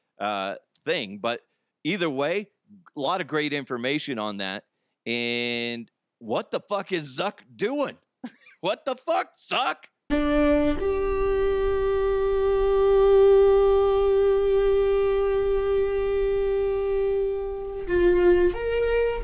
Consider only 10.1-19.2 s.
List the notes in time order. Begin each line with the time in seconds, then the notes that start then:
10.10 D4
10.80 G4
17.87 F4
18.54 A#4